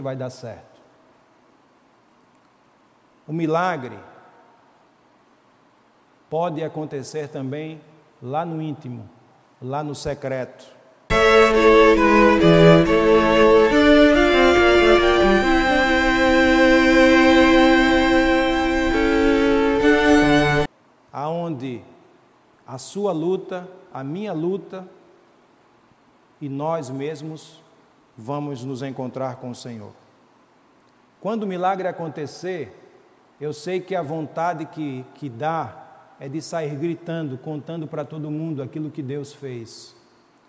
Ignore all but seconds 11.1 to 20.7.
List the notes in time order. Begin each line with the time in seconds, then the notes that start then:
11.10 A3 A4 C#5 E5
11.53 E4 A4 C#5
11.95 G#3 B4
12.38 E3 G#4 D5
12.85 A3 A4 C#5
13.70 D4 D5
14.14 F4 D5 F5
14.32 C4
14.57 A#3
14.79 A3
14.98 A#3 G5
15.22 G3
15.41 C4 E4 C5
15.68 D4
15.85 E4
18.92 C#4 A4
19.81 D4 F#5
20.21 D3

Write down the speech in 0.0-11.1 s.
vai dar certo. O milagre pode acontecer também lá no íntimo, lá no secreto,